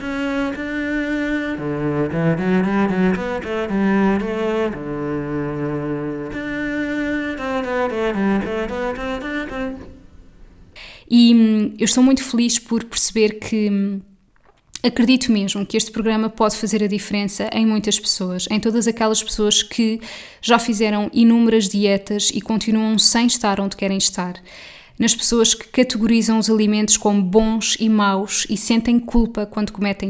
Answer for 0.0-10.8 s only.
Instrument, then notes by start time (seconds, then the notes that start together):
cello
0.00 C#4
0.55 D4
1.58 D3
2.12 E3
2.38 F#3
2.64 G3
2.89 F#3
3.15 B3
3.44 A3
3.68 G3
4.20 A3
4.73 D3
6.32 D4
7.38 C4
7.64 B3
7.90 A3
8.14 G3
8.44 A3
8.69 B3
8.96 C4
9.21 D4
9.49 C4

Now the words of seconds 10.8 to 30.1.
E hum, eu estou muito feliz por perceber que hum, acredito mesmo que este programa pode fazer a diferença em muitas pessoas, em todas aquelas pessoas que já fizeram inúmeras dietas e continuam sem estar onde querem estar nas pessoas que categorizam os alimentos como bons e maus e sentem culpa quando cometem